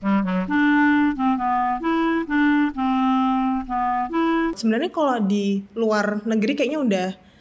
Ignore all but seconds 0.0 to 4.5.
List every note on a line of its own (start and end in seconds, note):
0.01 0.23 G3
0.23 0.46 F#3
0.48 1.15 D4
1.15 1.37 C4
1.37 1.80 B3
1.80 2.25 E4
2.26 2.72 D4
2.74 3.65 C4
3.66 4.09 B3
4.09 4.53 E4